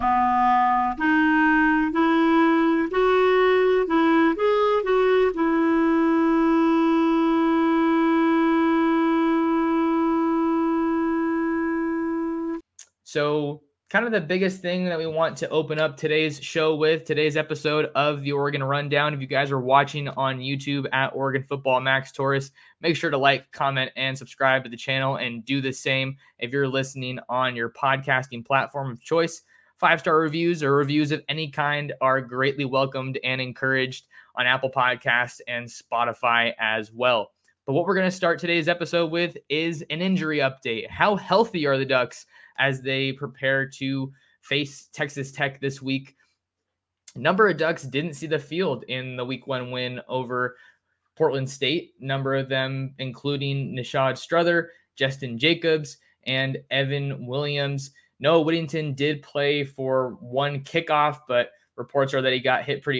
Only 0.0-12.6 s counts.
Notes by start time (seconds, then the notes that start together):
0.00 B3
0.97 D#4
1.92 E4
2.90 F#4
3.87 E4
4.35 G#4
4.83 F#4
5.34 E4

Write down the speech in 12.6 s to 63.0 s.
So kind of the biggest thing that we want to open up today's show with today's episode of the Oregon Rundown. If you guys are watching on YouTube at Oregon Football Max Torres, make sure to like, comment, and subscribe to the channel and do the same if you're listening on your podcasting platform of choice. Five star reviews or reviews of any kind are greatly welcomed and encouraged on Apple Podcasts and Spotify as well. But what we're going to start today's episode with is an injury update. How healthy are the Ducks as they prepare to face Texas Tech this week? Number of Ducks didn't see the field in the week one win over Portland State. Number of them, including Nishad Strother, Justin Jacobs, and Evan Williams. Noah Whittington did play for one kickoff, but Reports are that he got hit pretty